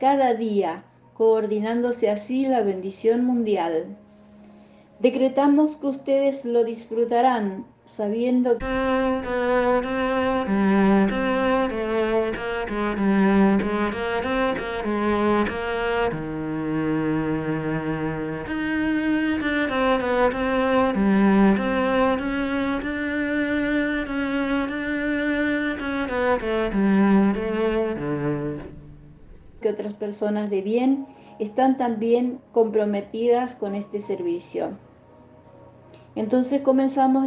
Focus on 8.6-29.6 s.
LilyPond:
\new Staff \with { instrumentName = "cello" } { \time 4/4 \tempo 4 = 96 c'4 b4 c'4 g4 | c'4 a4 ais8 gis8 g4 | gis8 ais8 c'8 ais8 gis4 ais4 | dis2.~ dis8. dis'16~ |
dis'4~ dis'16 d'8 c'8 b8 c'4 g16~ | g8. c'4 cis'4 d'4~ d'16~ | d'8. cis'4 d'4.~ d'16 cis'8 | b8 a8 g4 a4 d4 | }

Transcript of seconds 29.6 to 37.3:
que otras personas de bien están también comprometidas con este servicio. Entonces comenzamos